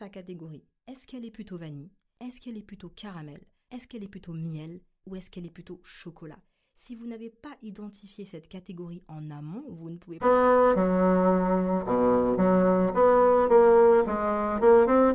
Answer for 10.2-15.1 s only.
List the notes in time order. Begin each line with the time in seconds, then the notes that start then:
10.21 B3
10.75 F#3
11.85 B2
12.37 F#3
12.94 B3
13.48 A#3
14.06 G#3
14.60 A#3
14.86 C4